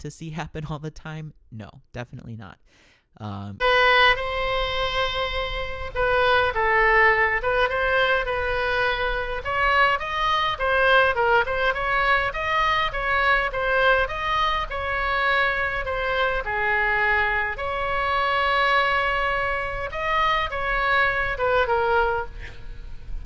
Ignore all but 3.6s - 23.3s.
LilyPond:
\new Staff \with { instrumentName = "oboe" } { \time 4/4 \tempo 4 = 103 b'4 c''2. | b'4 a'4. b'8 c''4 | b'2 cis''4 dis''4 | c''4 ais'8 c''8 cis''4 dis''4 |
cis''4 c''4 dis''4 cis''4~ | cis''4 c''4 gis'2 | cis''1 | dis''4 cis''4. b'8 ais'4 | }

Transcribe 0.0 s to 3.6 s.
to see happen all the time? No, definitely not. Um,